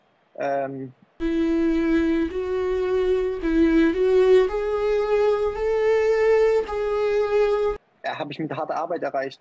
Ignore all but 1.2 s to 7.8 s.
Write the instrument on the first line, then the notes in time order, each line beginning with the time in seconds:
viola
1.20 E4
2.30 F#4
3.42 E4
3.93 F#4
4.48 G#4
5.55 A4
6.67 G#4